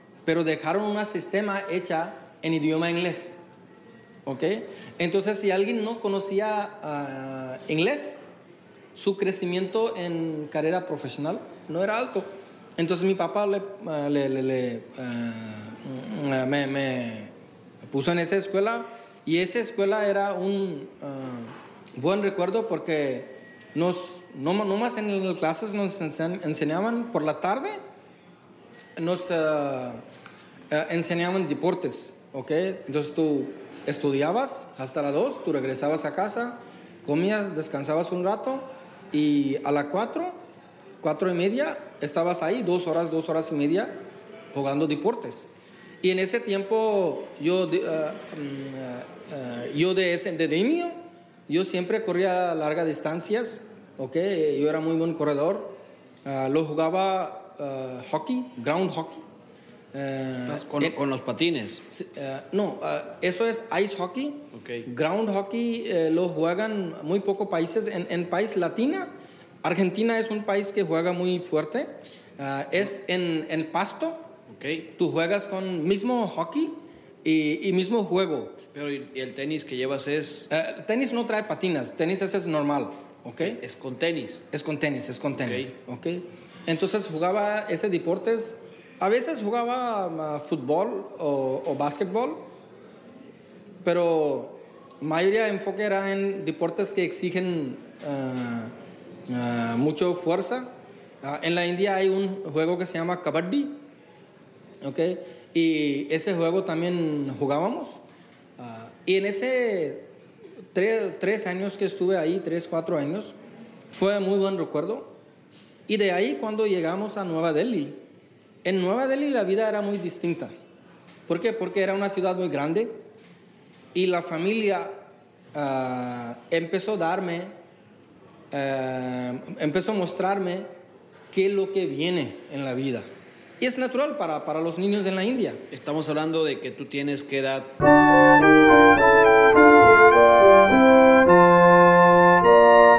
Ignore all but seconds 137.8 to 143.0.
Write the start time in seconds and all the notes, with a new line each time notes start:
137.80 D4 F#4 D5 A5
138.09 C5
138.39 D#4 G4 A#4 G5
138.67 D4 F4
138.93 C#4 E4 A4 A5
139.25 G5
139.53 D4 F4 F5
139.83 A3
140.11 A#3 D5 G5
140.40 G3
140.70 C4 E4 C5
141.25 F3 F4 A5
142.41 A#3 D5 A#5